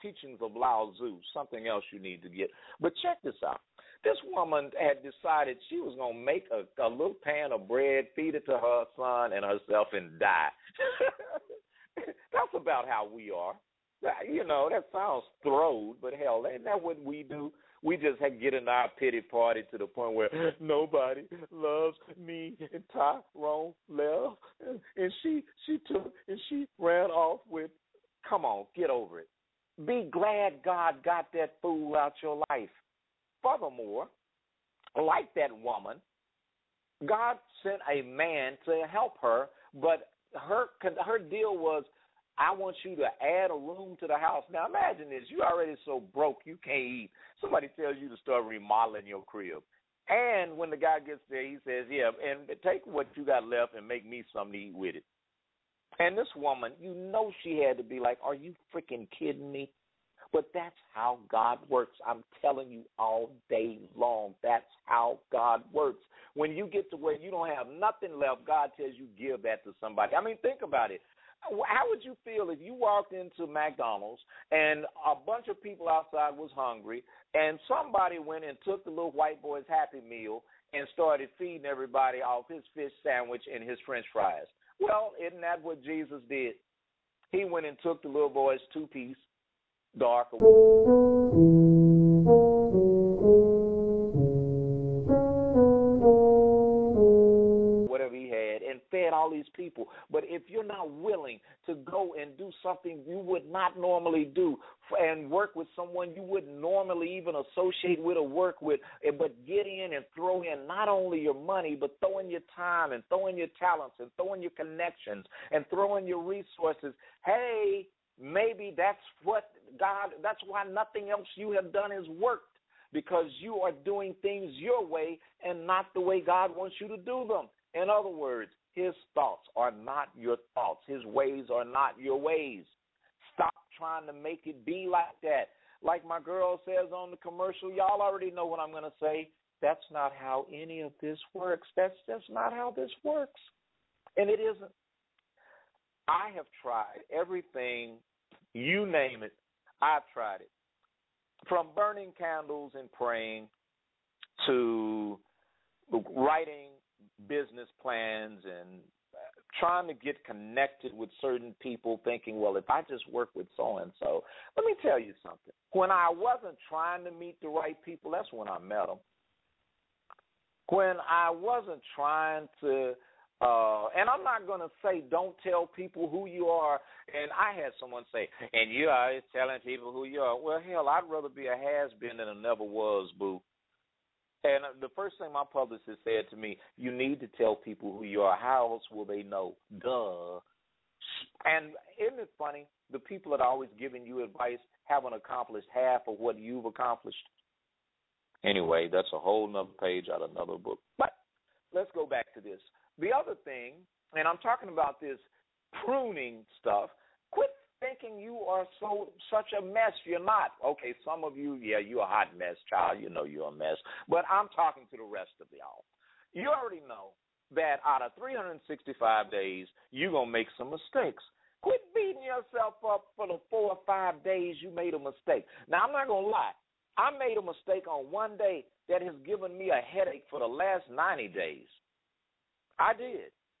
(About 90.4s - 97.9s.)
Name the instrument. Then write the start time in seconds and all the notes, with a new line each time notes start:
tuba
90.40 A3
90.85 B3
91.32 E3
92.25 A#3
92.71 F#3
93.21 G#3
94.13 C#3
95.08 C#4
95.53 B3
96.00 A#3
96.94 G#3